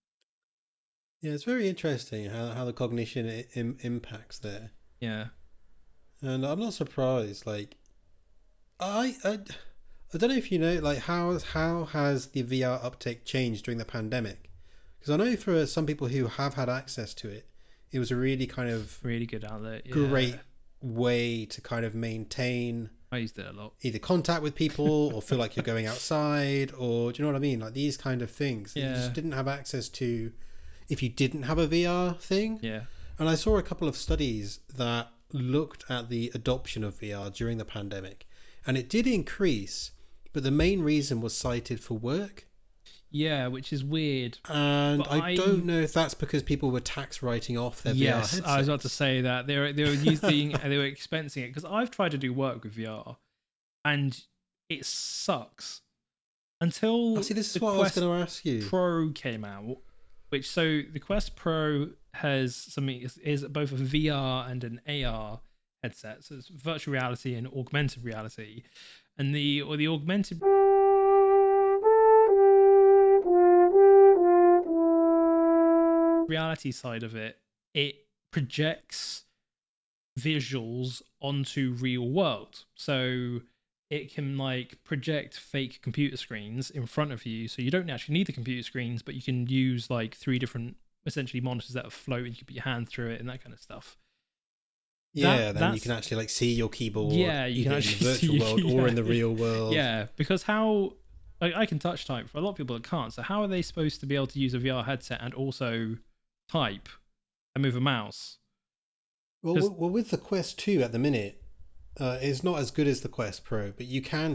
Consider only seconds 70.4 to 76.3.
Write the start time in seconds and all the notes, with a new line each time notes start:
70.41 G4
71.82 A4
72.27 G4
73.25 F4
73.70 G4
74.15 F4
74.65 E4